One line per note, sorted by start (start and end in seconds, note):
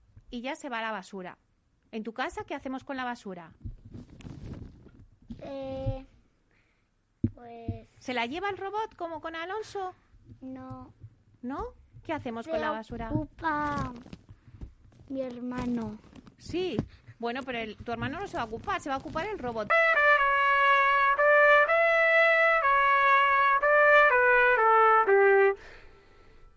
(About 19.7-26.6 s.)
19.70 19.94 E5
19.95 20.18 D5
20.18 21.15 C#5
21.17 21.66 D5
21.67 22.62 E5
22.62 23.59 C#5
23.61 24.10 D5
24.10 24.57 B4
24.57 25.05 A4
25.07 25.56 G4